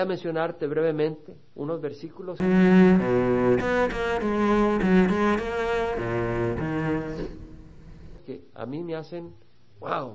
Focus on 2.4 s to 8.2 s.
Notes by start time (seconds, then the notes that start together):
2.40 F#3
2.99 B2
3.60 B3
3.91 A#3
4.21 G#3
4.82 F#3
5.09 G#3
5.38 A#3
5.97 A#2
6.59 D#3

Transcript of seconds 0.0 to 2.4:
mencionarte brevemente unos versículos